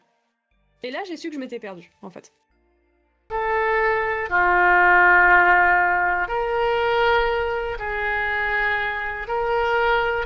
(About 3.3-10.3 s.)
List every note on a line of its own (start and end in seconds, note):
3.30 4.30 A4
4.30 6.27 F4
6.27 7.77 A#4
7.79 9.27 G#4
9.27 10.26 A#4